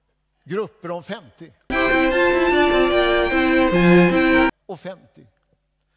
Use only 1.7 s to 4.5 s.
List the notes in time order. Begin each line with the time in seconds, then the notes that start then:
1.70 E4 G4 C5 G5
1.92 C4 E4
2.10 F4 A5
2.32 E4
2.50 D4 D5
2.71 C4
2.89 A#3 G5
3.29 C4 E4 C5
3.71 F3 F4 G#5
4.09 C4 E4 G5
4.32 A#4